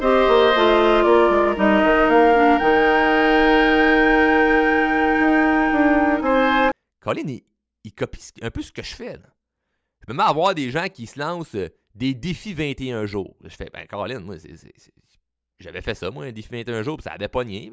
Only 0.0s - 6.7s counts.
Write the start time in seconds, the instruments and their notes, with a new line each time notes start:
0.00 bassoon C4, clarinet G4, oboe C5, flute D#5
0.28 bassoon A#3
0.54 bassoon A3, clarinet F4
1.02 bassoon A#3, oboe A#4, flute D5
1.29 bassoon G#3
1.55 bassoon G3, clarinet D#4, flute D#5
1.83 bassoon D#3
2.08 bassoon A#3, flute F5
2.34 clarinet D4
2.58 bassoon D#3, clarinet D#4, flute G5
5.19 bassoon D#4
5.71 bassoon D4
6.21 bassoon C4, oboe C5, flute G#5